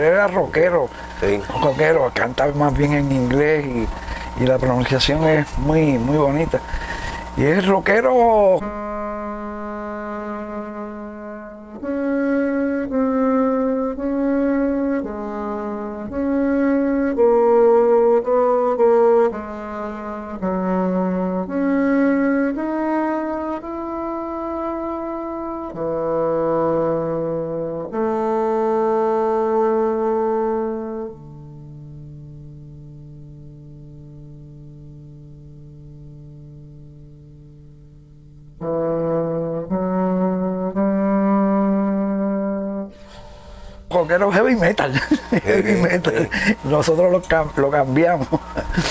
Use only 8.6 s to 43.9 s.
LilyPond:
\new Staff \with { instrumentName = "bassoon" } { \time 4/4 \tempo 4 = 56 gis2. cis'4 | c'4 cis'4 gis4 cis'4 | ais4 b8 ais8 gis4 fis4 | cis'4 dis'4 e'2 |
e2 a2~ | a4 d2.~ | d1 | e4 fis4 g2 | }